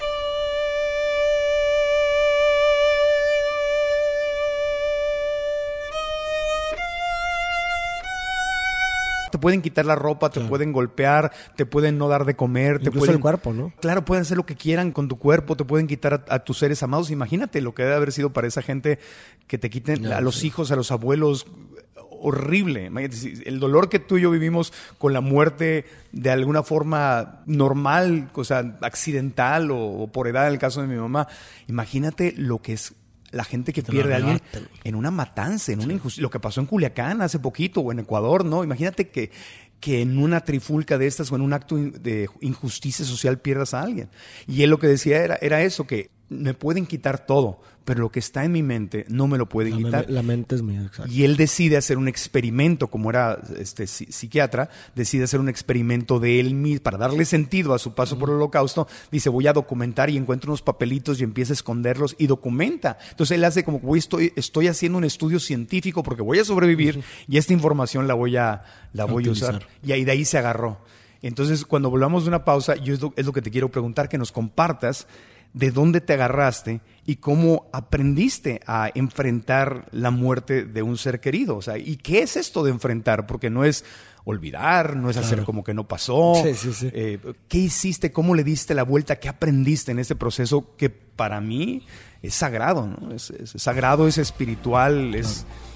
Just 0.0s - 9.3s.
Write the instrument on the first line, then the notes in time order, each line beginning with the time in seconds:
violin
0.00 D5
5.91 D#5
6.76 F5
8.02 F#5